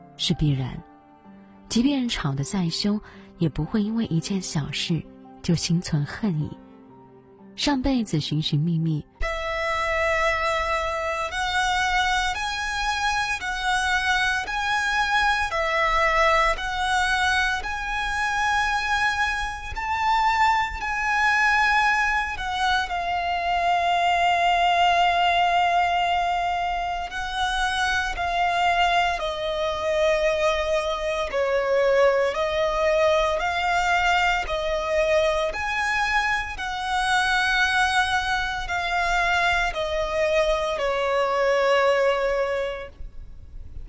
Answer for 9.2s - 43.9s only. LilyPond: \new Staff \with { instrumentName = "violin" } { \time 4/4 \tempo 4 = 57 e''2 fis''4 gis''4 | fis''4 gis''4 e''4 fis''4 | gis''2 a''4 gis''4~ | gis''8 fis''8 f''2.~ |
f''4 fis''4 f''4 dis''4~ | dis''4 cis''4 dis''4 f''4 | dis''4 gis''4 fis''2 | f''4 dis''4 cis''2 | }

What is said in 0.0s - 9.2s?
是必然。即便吵得再凶，也不会因为一件小事就心存恨意。上辈子寻寻觅觅，